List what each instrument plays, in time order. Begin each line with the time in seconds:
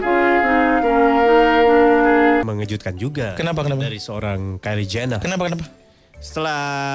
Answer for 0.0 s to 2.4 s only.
0.00 bassoon C#4, clarinet F4, oboe G#4, flute F5
0.41 bassoon C4, clarinet D#4
0.81 bassoon A#3, clarinet C#4, oboe A#4
1.24 clarinet D#4
1.65 clarinet D4
2.03 oboe G#4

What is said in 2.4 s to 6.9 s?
mengejutkan juga. Kenapa, kenapa? Dari seorang Kylie Jenner. Kenapa kenapa? setelah